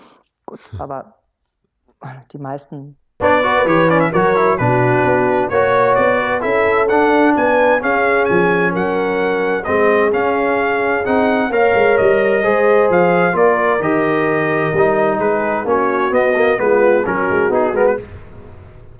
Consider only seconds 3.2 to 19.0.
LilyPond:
<<
  \new Staff \with { instrumentName = "trumpet" } { \time 4/4 \tempo 4 = 130 d''4 cis''8 d''16 e''16 cis''4 b'4~ | b'4 cis''4 d''4 e''4 | fis''4 gis''4 f''4 gis''4 | fis''2 dis''4 f''4~ |
f''4 fis''4 f''4 dis''4~ | dis''4 f''4 d''4 dis''4~ | dis''2 b'4 cis''4 | dis''4 b'4 ais'4 gis'8 ais'16 b'16 | }
  \new Staff \with { instrumentName = "horn" } { \time 4/4 cis''8 b'4. ais'4 fis'4~ | fis'4 cis''4. b'8 a'4~ | a'4 b'4 gis'2 | ais'2 gis'2~ |
gis'2 cis''2 | c''2 ais'2~ | ais'2 gis'4 fis'4~ | fis'4 f'4 fis'2 | }
  \new Staff \with { instrumentName = "trombone" } { \time 4/4 d'8 fis'8 g'8 cis'8 fis'8 e'8 d'4~ | d'4 fis'2 e'4 | d'2 cis'2~ | cis'2 c'4 cis'4~ |
cis'4 dis'4 ais'2 | gis'2 f'4 g'4~ | g'4 dis'2 cis'4 | b8 ais8 b4 cis'4 dis'8 b8 | }
  \new Staff \with { instrumentName = "tuba" } { \time 4/4 b4 e4 fis4 b,4 | b4 ais4 b4 cis'4 | d'4 b4 cis'4 f4 | fis2 gis4 cis'4~ |
cis'4 c'4 ais8 gis8 g4 | gis4 f4 ais4 dis4~ | dis4 g4 gis4 ais4 | b4 gis4 fis8 gis8 b8 gis8 | }
>>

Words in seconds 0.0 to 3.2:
Gut, aber die meisten